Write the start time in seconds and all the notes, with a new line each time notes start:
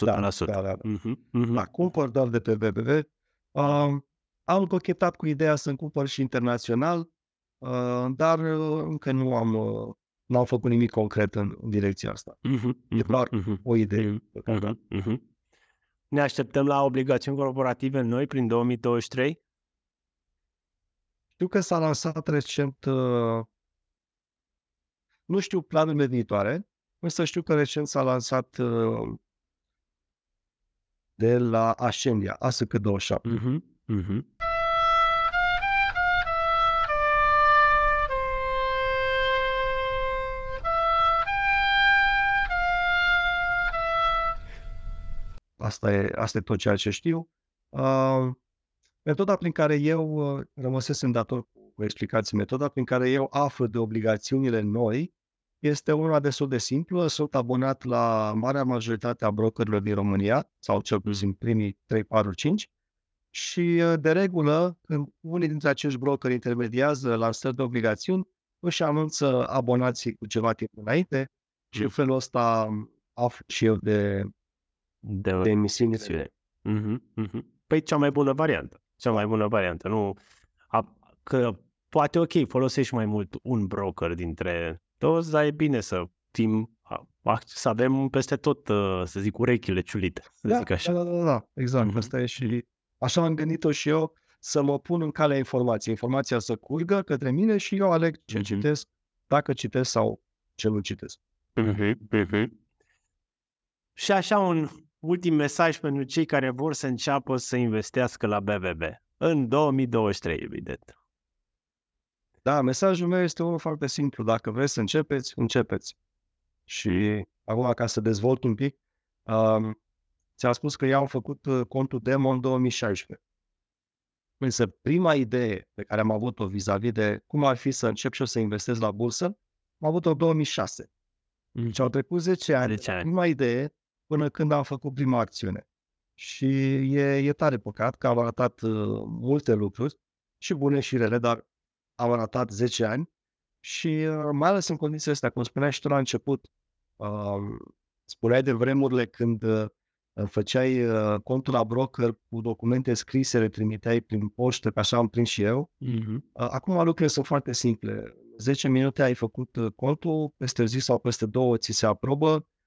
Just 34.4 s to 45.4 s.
34.40 E5
35.31 F5
35.60 G5
35.94 F5
36.25 E5
36.87 D5
38.08 C5
40.63 E5
41.26 G5
42.49 F5
43.72 E5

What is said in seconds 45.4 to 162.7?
Asta, e, asta e tot ceea ce știu. Uh, metoda prin care eu uh, rămăsesem dator cu explicații, metoda prin care eu aflu de obligațiunile noi este una destul de simplă. Sunt abonat la marea majoritate a brokerilor din România, sau cel puțin primii 3, 4, 5, și uh, de regulă, când unii dintre acești brokeri intermediază lansări de obligațiuni, își anunță abonații cu ceva timp înainte Și în felul ăsta aflu și eu de, De, de emisiuni. emisiune. Mhm, mhm. Păi cea mai bună variantă. Cea mai bună variantă. Nu, a, că poate ok, folosești mai mult un broker dintre toți, dar e bine să fim, a- a- să avem peste tot, uh, să zic, urechile ciulite, să Da, zic așa. da, da, da, da, exact. Mhm. Asta e și așa am gândit-o și eu să mă pun în calea informației. Informația să curgă către mine și eu aleg ce Mhm. citesc, dacă citesc sau ce nu citesc. Mhm, mhm. Și așa un ultim mesaj pentru cei care vor să înceapă să investească la BVB în 2023, evident. Da, mesajul meu este unul foarte simplu. Dacă vreți să începeți, începeți. Și acum, ca să dezvolt un pic, um, ți-am spus că eu am făcut uh, contul demo în 2016. Însă prima idee pe care am avut-o vis-a-vis de cum ar fi să încep și eu să investesc la bursă, am avut-o în 2006. Și au trecut 10 ani, 10 ani. prima idee, până când am făcut prima acțiune. Și e, e tare păcat că am arătat uh, multe lucruri, și bune și rele, dar am arătat 10 ani și uh, mai ales în condițiile astea, cum spuneai și tu la început, uh, spuneai de vremurile când uh, făceai uh, contul la broker cu documente scrise, le trimiteai prin poștă, că așa am prins și eu. Mhm. Uh, Acum lucrurile sunt foarte simple. 10 minute ai făcut uh, contul, peste zi sau peste două ți se aprobă,